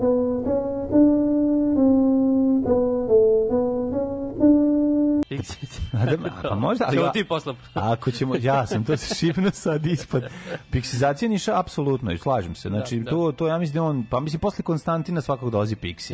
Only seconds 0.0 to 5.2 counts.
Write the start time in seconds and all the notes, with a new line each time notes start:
0.00 B3
0.45 C#4
0.91 D4
1.75 C4
2.65 B3
3.08 A3
3.49 B3
3.91 C#4
4.39 D4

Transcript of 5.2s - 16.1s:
Piksizaciju. Da, pa možda, ali a- ti posla. Ako ćemo, ja sam to se šipno sad ispod. Piksizacija niša, apsolutno, i slažem se. Znači, Da, to, to ja mislim da on, pa mislim, posle Konstantina svakog dolazi Piksi.